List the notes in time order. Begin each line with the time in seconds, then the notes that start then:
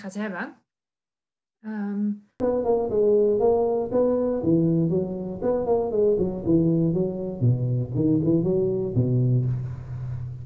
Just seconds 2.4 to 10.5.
2.40 B3
2.64 A#3
2.90 G#3
3.39 A#3
3.91 B3
4.43 E3
4.90 F#3
5.42 B3
5.65 A#3
5.91 G#3
6.18 F#3
6.45 E3
6.93 F#3
7.40 B2
7.95 D#3
8.23 E3
8.43 F#3
8.95 B2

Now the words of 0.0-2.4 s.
gaat hebben. Um,